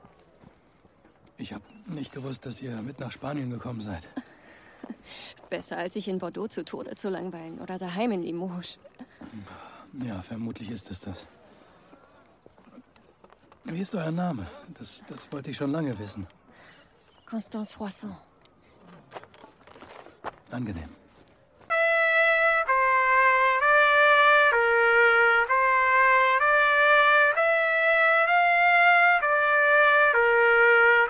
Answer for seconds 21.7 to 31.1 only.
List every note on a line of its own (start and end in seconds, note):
21.70 22.64 E5
22.67 23.60 C5
23.60 24.52 D5
24.52 25.45 A#4
25.48 26.39 C5
26.39 27.33 D5
27.35 28.26 E5
28.26 29.20 F5
29.21 30.13 D5
30.13 31.07 A#4